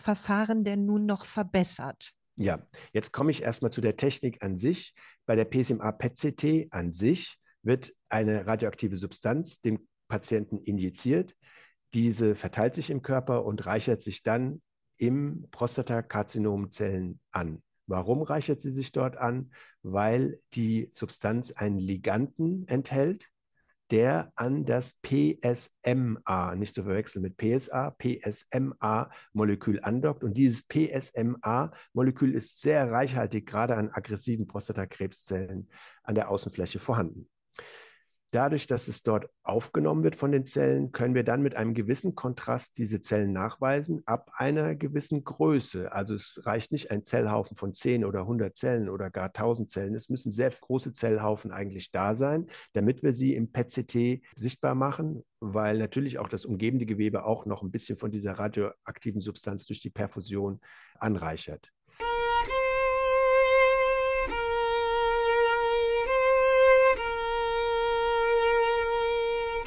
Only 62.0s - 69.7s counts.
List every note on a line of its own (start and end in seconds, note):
62.00 62.45 A#4
62.49 64.28 C5
64.30 66.06 A#4
66.06 66.95 C5
66.96 69.65 A#4